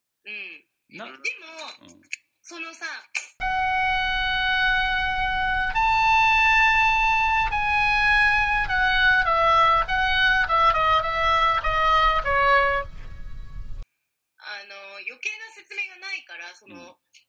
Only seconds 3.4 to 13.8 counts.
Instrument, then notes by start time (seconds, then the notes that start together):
oboe
3.40 F#5
5.74 A5
7.51 G#5
8.68 F#5
9.24 E5
9.88 F#5
10.48 E5
10.73 D#5
11.02 E5
11.62 D#5
12.24 C#5